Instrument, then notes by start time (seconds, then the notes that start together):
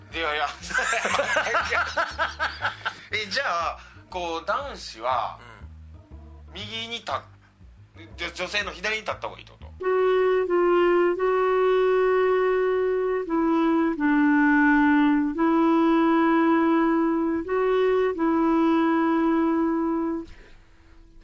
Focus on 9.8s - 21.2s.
clarinet
9.80 F#4
10.46 F4
11.15 F#4
13.25 E4
13.96 D4
15.34 E4
17.44 F#4
18.14 E4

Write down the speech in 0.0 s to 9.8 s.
いやいや。えじゃあこう男子は右に立っじゃ女性の左に立った方がいいってこと？